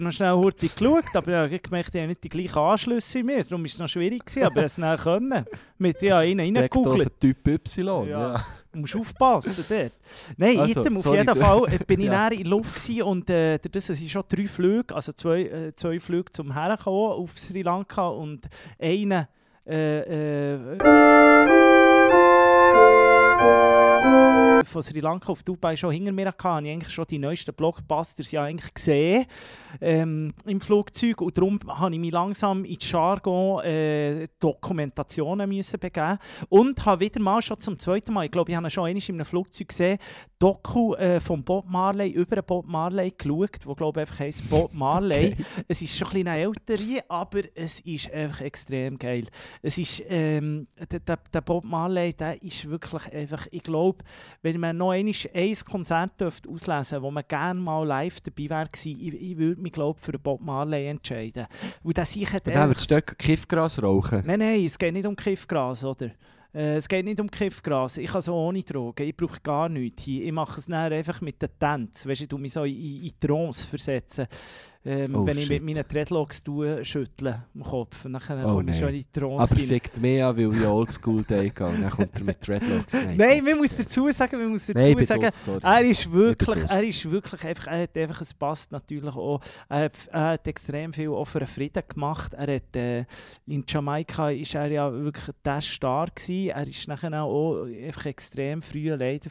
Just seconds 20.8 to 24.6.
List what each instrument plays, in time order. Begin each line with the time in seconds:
20.80 tuba D4, trombone A4, horn D5, trumpet F5
21.45 tuba E4, trombone G4, horn C5, trumpet G5
22.09 trombone F4, tuba F4, trumpet A5
22.73 tuba A3, trumpet F5
23.38 tuba A#3, horn D5, trumpet G5
24.02 tuba C4, trombone E4, horn C5
24.34 horn A#4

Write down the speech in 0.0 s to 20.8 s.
und noch schnell hurtig geschaut, aber ich habe gemerkt, ich habe nicht die gleichen Anschlüsse mir, darum war es noch schwierig, gewesen, aber es schnell können. Mit ja, rein, reingegoogelt. Typ Y. Ja. Ja. Du musst aufpassen dort. Nein, Also, item, auf sorry, jeden Fall äh, bin ich Ja. in der Luft und äh, das sind schon drei Flüge, also zwei, äh, zwei Flüge zum Herkommen auf Sri Lanka und einen äh,